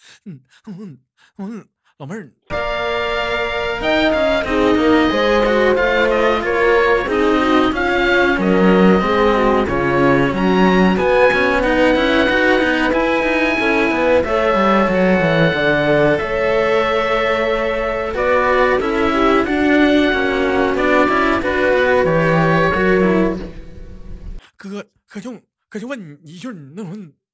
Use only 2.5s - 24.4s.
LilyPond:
<<
  \new Staff \with { instrumentName = "oboe" } { \time 4/4 \tempo 4 = 92 f''2 g''8 f''8 dis''4~ | dis''4 f''8 dis''8 cis''4 dis''4 | f''4 dis''2 cis''4 | ais''4 gis''4 fis''2 |
gis''2 e''4 fis''4~ | fis''4 e''2. | d''4 e''4 fis''2 | d''4 b'4 cis''2 | }
  \new Staff \with { instrumentName = "horn" } { \time 4/4 d''2 dis''4 gis'8 ais'8 | c''2 ais'4 gis'8 fis'8 | f'4 ais'4 gis'8 fis'8 f'4 | fis'2 b'2~ |
b'4 a'8 b'8 cis''2 | d''4 cis''2. | b'4 a'8 g'8 fis'2~ | fis'4 b'2 ais'4 | }
  \new Staff \with { instrumentName = "cello" } { \time 4/4 ais'2. dis'4 | gis'8 fis'8 f'2 dis'4 | cis'2 c'4 cis'4~ | cis'4 b8 cis'8 dis'8 e'8 fis'8 dis'8 |
e'2 a'2~ | a'1 | fis'4 e'4 d'4 cis'4 | d'8 e'8 fis'4 g'4 fis'8 e'8 | }
  \new Staff \with { instrumentName = "cello" } { \time 4/4 ais2 dis'8 cis'8 c'8 ais8 | gis4 a4 ais4 c'4 | cis'4 fis4 gis4 cis4 | fis4 b4. cis'8 dis'8 b8 |
e'8 dis'8 cis'8 b8 a8 g8 fis8 e8 | d4 a2. | b4 cis'4 d'4 ais4 | b8 cis'8 d'8 b8 e4 fis4 | }
>>